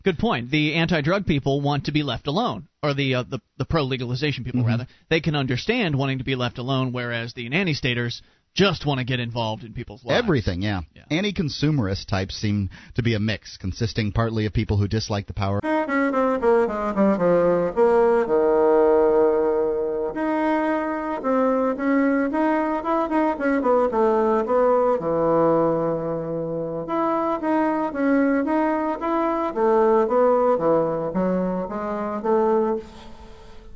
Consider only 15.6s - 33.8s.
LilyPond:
\new Staff \with { instrumentName = "bassoon" } { \time 4/4 \tempo 4 = 112 dis'8 cis'8 c'8 ais8 gis8 g8 f4 | ais4 dis2.~ | dis8 dis'2 c'4 cis'8~ | cis'8 dis'4 e'8 dis'8 cis'8 b8 a8~ |
a8 b4 e2~ e8~ | e4 e'4 dis'4 cis'4 | dis'4 e'4 a4 b4 | e4 fis4 gis4 a4 | }